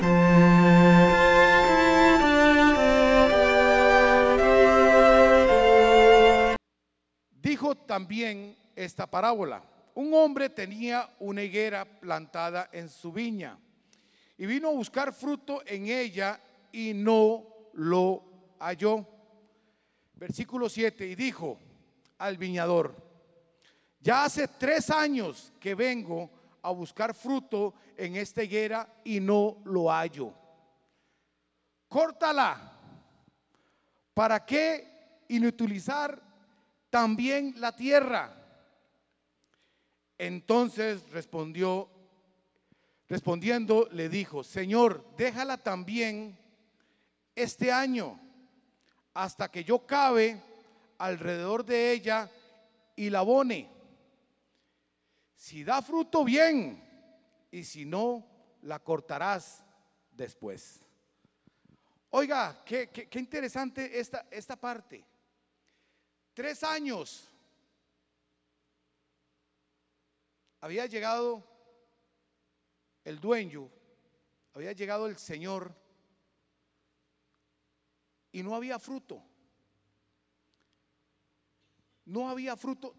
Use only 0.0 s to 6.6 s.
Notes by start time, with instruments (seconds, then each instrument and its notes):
0.00 cello F3, viola F4, violin C5 A5
1.10 cello F4
1.67 cello E4
2.19 cello D4, violin D5
2.75 cello C4
3.28 cello B3, viola G4, violin G5
4.37 cello C4, violin C5 E5
5.46 cello A3, viola A4, violin F5